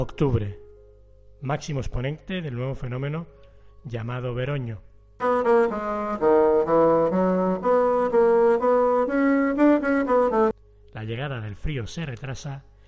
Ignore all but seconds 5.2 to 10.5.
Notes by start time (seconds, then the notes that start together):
5.20 B3
5.44 A#3
5.69 G#3
6.19 D#3
6.65 E3
7.10 F#3
7.61 B3
8.11 A#3
8.59 B3
9.06 C#4
9.56 D4
9.81 C#4
10.06 B3
10.30 A3